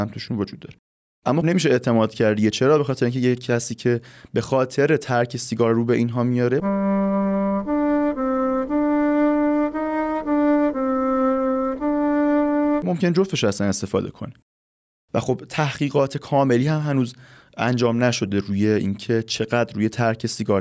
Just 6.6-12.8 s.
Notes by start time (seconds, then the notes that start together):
6.60 G3
7.64 D4
8.14 C4
8.68 D4
9.72 D#4
10.24 D4
10.72 C4
11.79 D4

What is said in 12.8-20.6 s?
ممکن جفتش اصلا استفاده کنه. و خب تحقیقات کاملی هم هنوز انجام نشده روی اینکه چقدر روی ترک سیگار